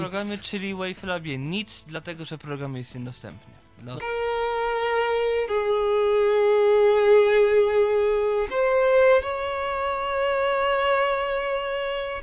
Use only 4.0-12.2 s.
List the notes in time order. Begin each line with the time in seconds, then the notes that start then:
4.00 A#4
5.47 G#4
8.50 C5
9.22 C#5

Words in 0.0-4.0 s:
programie, czyli Wavelabie nic, dlatego że program jest niedostępny dla No.